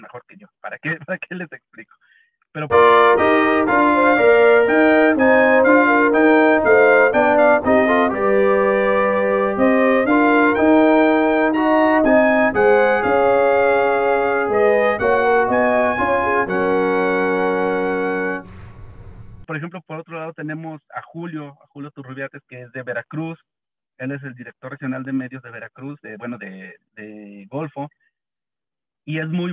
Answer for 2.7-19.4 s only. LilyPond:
<<
  \new Staff \with { instrumentName = "trumpet" } { \time 4/4 \tempo 4 = 122 d''4 dis''4 f''2 | g''4 gis''4 f''4 g''4 | f''4 g''8 f''8 dis''4 d''4~ | d''2 dis''4 f''4 |
g''2 ais''4 gis''4 | fis''4 f''2. | dis''4 fis''4 gis''2 | fis''1 | }
  \new Staff \with { instrumentName = "horn" } { \time 4/4 ais'2~ ais'8 c''8 d''4 | dis''4 c''4. ais'4. | c''4 d''4 g'8 a'8 b'4~ | b'2 c''4 ais'4~ |
ais'2 dis''2 | c''4 cis''2. | b'4 cis''8 ais'8 dis''4 cis''8 gis'8 | ais'1 | }
  \new Staff \with { instrumentName = "trombone" } { \time 4/4 f'4 g'4 f'4 ais'4~ | ais'4 dis'4 f'4 dis'4~ | dis'4 d'4 dis'8 f'8 g'4~ | g'2. f'4 |
dis'2 fis'4 dis'4 | gis'1~ | gis'4 fis'2 f'4 | cis'1 | }
  \new Staff \with { instrumentName = "tuba" } { \time 4/4 ais4 dis'4 d'4 ais4 | dis'4 c'4 d'4 dis'4 | a4 b4 c'4 g4~ | g2 c'4 d'4 |
dis'2. c'4 | gis4 cis'2. | gis4 ais4 b4 cis'4 | fis1 | }
>>